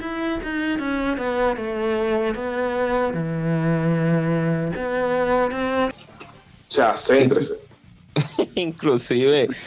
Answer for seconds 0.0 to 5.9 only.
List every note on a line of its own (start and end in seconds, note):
0.00 0.39 E4
0.43 0.79 D#4
0.79 1.17 C#4
1.17 1.56 B3
1.56 2.34 A3
2.34 3.13 B3
3.14 4.72 E3
4.76 5.51 B3
5.51 5.90 C4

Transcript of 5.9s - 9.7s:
o sea, céntrese. Inclusive,